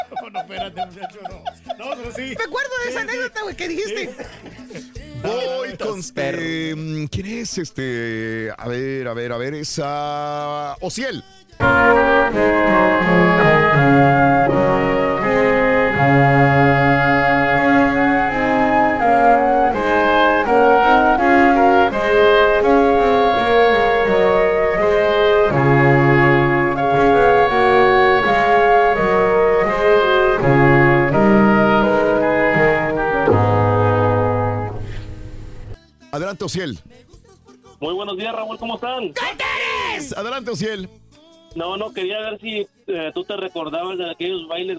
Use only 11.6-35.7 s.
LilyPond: <<
  \new Staff \with { instrumentName = "flute" } { \time 4/4 \tempo 4 = 83 ais'4 c''4 cis''8 dis''8 f''4 | dis''2 f''2~ | f''8. fis''8 gis''4 f''8 fis''8 gis''8.~ | gis''16 fis''4 f''4 dis''4 f''8.~ |
f''4~ f''16 dis''2 cis''8.~ | cis''4 f''4 fis''4 f''4 | dis''2 cis''4 dis''4 | b'4 ais'4 gis'2 | }
  \new Staff \with { instrumentName = "oboe" } { \time 4/4 f'8 g'8 gis'2. | ais'4 gis'2.~ | gis'2.~ gis'16 c''8.~ | c''16 ais'4 gis'8 ais'8 c''4 cis''8.~ |
cis''2~ cis''16 c''4 gis'8.~ | gis'4 cis''2.~ | cis''4 c''4 gis'4 ais'4~ | ais'8 gis'4 g'8 dis'2 | }
  \new Staff \with { instrumentName = "horn" } { \time 4/4 cis'4 dis'4 gis4 cis'4~ | cis'4 c'4 cis'2~ | cis'4~ cis'16 dis'4 cis'4 dis'8.~ | dis'16 cis'8 dis'8 f'8 fis'8 gis'4.~ gis'16~ |
gis'16 ais'2 gis'4 f'8.~ | f'4 gis'4 fis'4 gis'4 | ais'4 gis'8 fis'8 f'4 dis'4~ | dis'4.~ dis'16 cis'16 b2 | }
  \new Staff \with { instrumentName = "double bass" } { \time 4/4 ais4 gis8 fis8 f8 dis8 cis4 | fis4 gis4 cis2~ | cis16 cis'4 c'4 ais4 gis8.~ | gis16 ais8 c'8 cis'4 gis4 cis'8 c'16~ |
c'16 ais8 gis8 fis4 gis4 cis8.~ | cis4~ cis16 cis'16 b8 ais4 gis4 | fis4 gis4 cis4 g4 | gis4 dis4 gis,2 | }
>>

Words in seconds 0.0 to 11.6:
No, no, espérate, muchacho, no. No, pero sí. Me acuerdo de esa anécdota, güey, que dijiste. Voy con. eh, ¿Quién es este? A ver, a ver, a ver, esa. Ociel.